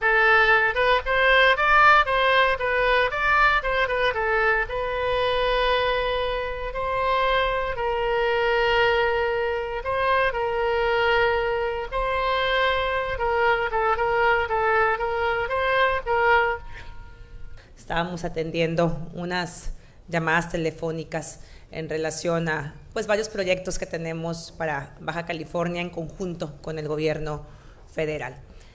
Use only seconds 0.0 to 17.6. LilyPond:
\new Staff \with { instrumentName = "oboe" } { \time 4/4 \tempo 4 = 116 a'4. b'8 c''4 d''4 | c''4 b'4 d''4 c''8 b'8 | a'4 b'2.~ | b'4 c''2 ais'4~ |
ais'2. c''4 | ais'2. c''4~ | c''4. ais'4 a'8 ais'4 | a'4 ais'4 c''4 ais'4 | }